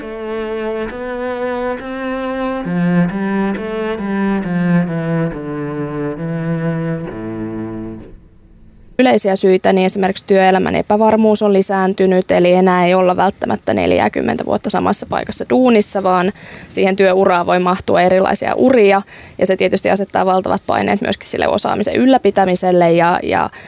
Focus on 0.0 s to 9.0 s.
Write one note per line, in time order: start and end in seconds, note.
0.00 0.88 A3
0.90 1.78 B3
1.79 2.64 C4
2.64 3.08 F3
3.10 3.55 G3
3.57 3.98 A3
3.98 4.42 G3
4.44 4.87 F3
4.87 5.31 E3
5.33 6.17 D3
6.17 7.05 E3
7.10 7.99 A2